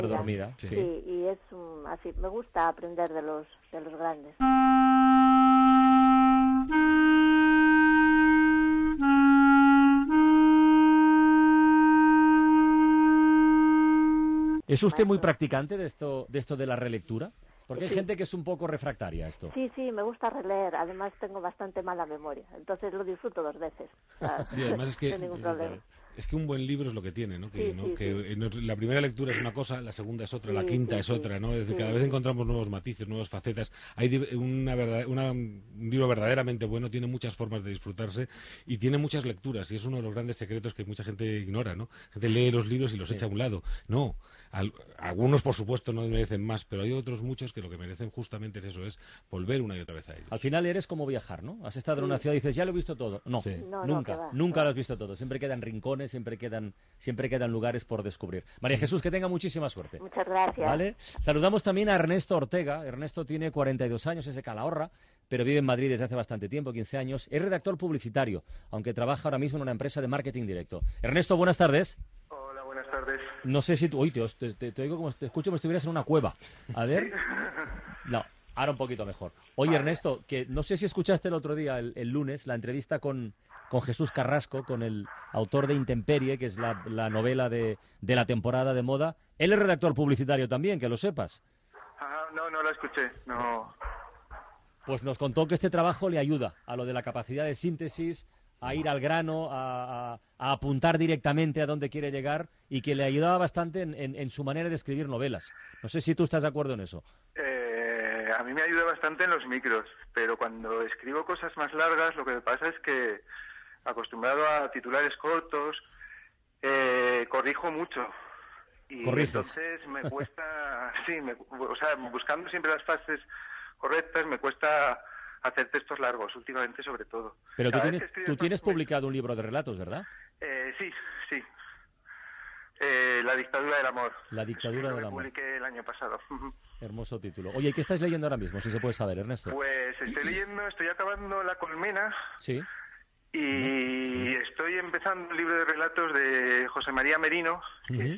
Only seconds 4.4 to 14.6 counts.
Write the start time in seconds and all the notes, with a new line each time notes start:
4.40 C4
6.68 D#4
8.96 C#4
10.06 D#4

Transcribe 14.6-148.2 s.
¿Es usted muy maestros. practicante de esto, de esto de la relectura? Porque hay Sí. gente que es un poco refractaria a esto. Sí, sí, me gusta releer. Además tengo bastante mala memoria, entonces lo disfruto dos veces. O sea, Sí, además es que- sin ningún problema. Es que un buen libro es lo que tiene, ¿no? Que, Sí, ¿no? sí, que sí. en otro- la primera lectura es una cosa, la segunda es otra, Sí, la quinta sí, es sí. otra, ¿no? Es decir, Sí. cada vez encontramos nuevos matices, nuevas facetas. Hay una verdad, una- un libro verdaderamente bueno, tiene muchas formas de disfrutarse y tiene muchas lecturas y es uno de los grandes secretos que mucha gente ignora, ¿no? La gente lee los libros y los echa a un lado. No, al- algunos por supuesto no merecen más, pero hay otros muchos que lo que merecen justamente es eso, es volver una y otra vez a ellos. Al final eres como viajar, ¿no? Has estado en una ciudad y dices, ya lo he visto todo. No, Sí. No, no, nunca, nunca lo has visto todo. Siempre quedan rincones, siempre quedan, siempre quedan lugares por descubrir. María Jesús, que tenga muchísima suerte. Muchas gracias. ¿Vale? Saludamos también a Ernesto Ortega. Ernesto tiene 42 años, es de Calahorra, pero vive en Madrid desde hace bastante tiempo, 15 años. Es redactor publicitario, aunque trabaja ahora mismo en una empresa de marketing directo. Ernesto, buenas tardes. Hola, buenas tardes. No sé si tú... Uy, Dios, te, te- te oigo como... Te escucho como si estuvieras en una cueva. A ver... No, ahora un poquito mejor. Oye, Ernesto, que no sé si escuchaste el otro día, el, el lunes, la entrevista con, con Jesús Carrasco, con el autor de Intemperie, que es la, la novela de, de la temporada de moda. Él es redactor publicitario también, que lo sepas. Ah, no, no la escuché. No. Pues nos contó que este trabajo le ayuda a lo de la capacidad de síntesis, a ir al grano, a, a- a apuntar directamente a dónde quiere llegar y que le ayudaba bastante en, en- en su manera de escribir novelas. No sé si tú estás de acuerdo en eso. Eh, a mí me ayuda bastante en los micros, pero cuando escribo cosas más largas, lo que me pasa es que, acostumbrado a titulares cortos, eh, corrijo mucho. Y Corriges. entonces me cuesta, sí, me- o sea, buscando siempre las frases correctas, me cuesta hacer textos largos, últimamente sobre todo. Pero tú Cada tienes, tú tienes me- publicado un libro de relatos, ¿verdad? Eh, sí, sí. Eh, la dictadura del amor. La dictadura del amor. publiqué el año pasado. Hermoso título. Oye, ¿y qué estás leyendo ahora mismo? Si se puede saber, Ernesto. Pues estoy leyendo, estoy acabando La Colmena Sí. y estoy empezando un libro de relatos de José María Merino que Ujú.